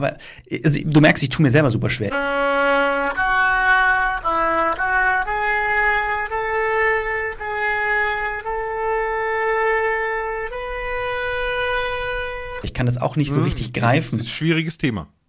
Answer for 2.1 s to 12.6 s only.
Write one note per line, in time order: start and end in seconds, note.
2.10 3.14 C#4
3.15 4.21 F#4
4.23 4.76 E4
4.77 5.25 F#4
5.25 6.30 G#4
6.30 7.35 A4
7.39 8.43 G#4
8.43 10.51 A4
10.51 12.61 B4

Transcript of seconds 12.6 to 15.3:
Ich kann das auch nicht so mhm. richtig greifen. Das ist ein schwieriges Thema.